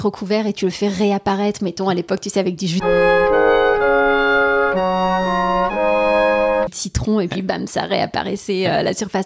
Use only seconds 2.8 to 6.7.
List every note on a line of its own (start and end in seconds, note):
2.80 3.28 F3
2.80 4.74 G#4
2.80 3.79 C5
2.80 3.29 G#5
3.28 3.77 D#3
3.28 3.79 F#5
3.78 4.72 C#3
3.78 5.72 C#5
3.78 4.75 F5
4.72 5.68 F#3
4.72 5.23 F#4
4.72 5.69 A#5
5.23 5.72 F4
5.68 6.65 G#3
5.68 6.67 D#4
5.68 6.67 C5
5.68 6.66 G#5